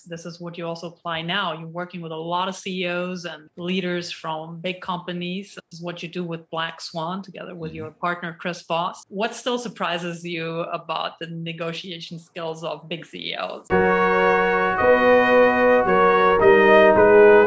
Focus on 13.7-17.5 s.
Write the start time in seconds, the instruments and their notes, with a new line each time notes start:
13.70 tuba F#3, trombone F#4, horn A#4, trumpet C#5
14.77 tuba B3, horn B4, trumpet D#5
15.84 tuba F#3, horn A#4, trumpet C#5
16.39 tuba G3, trombone D#4, trumpet D#5
16.95 tuba G#3, horn G#4, trumpet B4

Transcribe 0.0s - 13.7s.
This is what you also apply now. You're working with a lot of CEOs and leaders from big companies. This is what you do with Black Swan together with your partner, Chris Voss. What still surprises you about the negotiation skills of big CEOs?